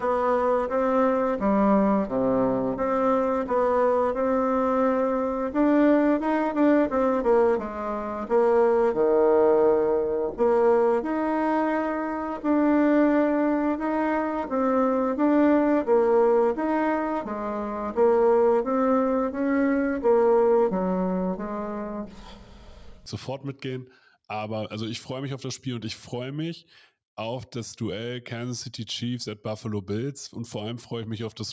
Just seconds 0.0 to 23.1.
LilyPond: \new Staff \with { instrumentName = "bassoon" } { \time 4/4 \tempo 4 = 87 b4 c'4 g4 c4 | c'4 b4 c'2 | d'4 dis'8 d'8 c'8 ais8 gis4 | ais4 dis2 ais4 |
dis'2 d'2 | dis'4 c'4 d'4 ais4 | dis'4 gis4 ais4 c'4 | cis'4 ais4 fis4 gis4 | }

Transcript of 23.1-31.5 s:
sofort mitgehen. Aber also ich freue mich auf das Spiel und ich freue mich auf das Duell Kansas City Chiefs at Buffalo Bills und vor allem freue ich mich auf das